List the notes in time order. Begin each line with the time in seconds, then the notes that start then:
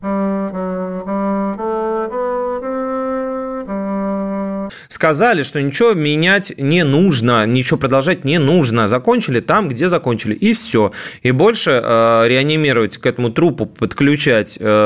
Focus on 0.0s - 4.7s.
0.02 G3
0.51 F#3
1.05 G3
1.57 A3
2.09 B3
2.60 C4
3.66 G3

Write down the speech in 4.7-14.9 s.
сказали, что ничего менять не нужно, ничего продолжать не нужно. Закончили там, где закончили. И все. И больше э, реанимировать к этому трупу, подключать